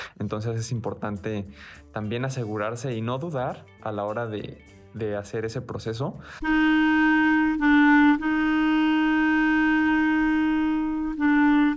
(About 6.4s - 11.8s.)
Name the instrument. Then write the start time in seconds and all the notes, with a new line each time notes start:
clarinet
6.42 D#4
7.58 D4
8.18 D#4
11.16 D4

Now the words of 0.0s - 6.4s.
Entonces es importante también asegurarse y no dudar a la hora de, de hacer ese proceso